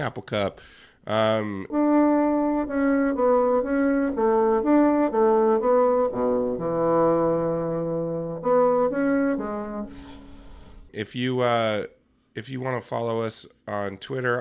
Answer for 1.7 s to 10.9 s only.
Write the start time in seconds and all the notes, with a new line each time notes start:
1.70 D4
2.67 C#4
3.15 B3
3.63 C#4
4.15 A3
4.62 D4
5.11 A3
5.60 B3
6.11 B2
6.58 E3
8.42 B3
8.90 C#4
9.37 G#3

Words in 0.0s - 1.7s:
Apple Cup. Um,